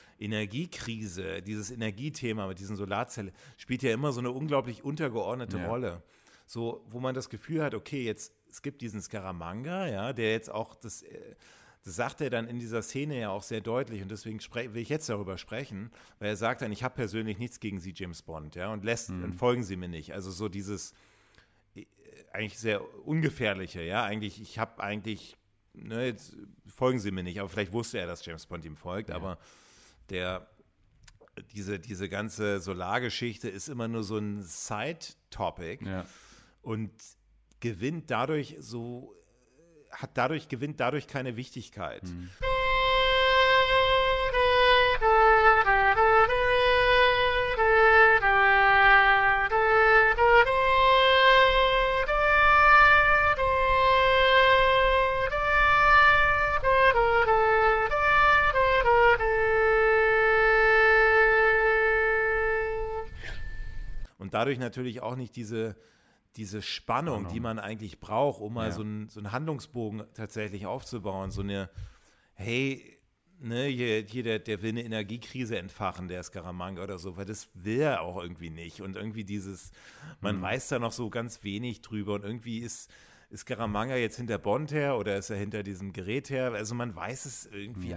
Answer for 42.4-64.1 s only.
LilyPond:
\new Staff \with { instrumentName = "oboe" } { \time 4/4 \tempo 4 = 93 c''2. b'4 | a'4 g'8 a'8 b'2 | a'4 g'2 a'4 | ais'8 c''2~ c''8 d''4~ |
d''4 c''2. | d''2 c''8 ais'8 a'4 | d''4 c''8 ais'8 a'2~ | a'1 | }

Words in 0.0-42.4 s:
Energiekrise, dieses Energiethema mit diesen Solarzellen, spielt ja immer so eine unglaublich untergeordnete ja. Rolle. So, wo man das Gefühl hat, okay, jetzt, es gibt diesen Scaramanga, ja, der jetzt auch das. Äh, das sagt er dann in dieser Szene ja auch sehr deutlich und deswegen will ich jetzt darüber sprechen, weil er sagt dann, ich habe persönlich nichts gegen Sie, James Bond, ja, und lässt, mhm. dann folgen Sie mir nicht. Also so dieses eigentlich sehr ungefährliche, ja, eigentlich, ich habe eigentlich, ne, jetzt folgen Sie mir nicht, aber vielleicht wusste er, dass James Bond ihm folgt, ja. aber der, diese, diese ganze Solargeschichte ist immer nur so ein Side-Topic ja. und gewinnt dadurch so hat dadurch, gewinnt dadurch keine Wichtigkeit. Mhm.